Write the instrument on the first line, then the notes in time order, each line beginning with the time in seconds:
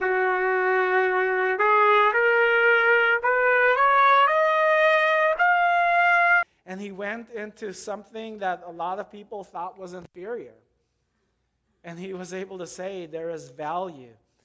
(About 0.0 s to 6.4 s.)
trumpet
0.00 F#4
1.58 G#4
2.13 A#4
3.22 B4
3.75 C#5
4.27 D#5
5.38 F5